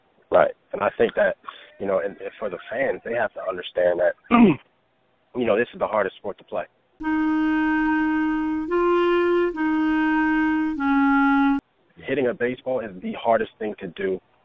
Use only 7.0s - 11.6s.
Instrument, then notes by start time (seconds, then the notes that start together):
clarinet
7.00 D#4
8.67 F4
9.52 D#4
10.75 C#4